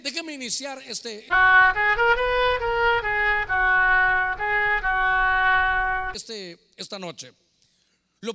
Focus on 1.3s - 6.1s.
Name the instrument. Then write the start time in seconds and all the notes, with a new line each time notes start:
oboe
1.30 F#4
1.75 G#4
1.96 A#4
2.16 B4
2.59 A#4
3.02 G#4
3.48 F#4
4.38 G#4
4.82 F#4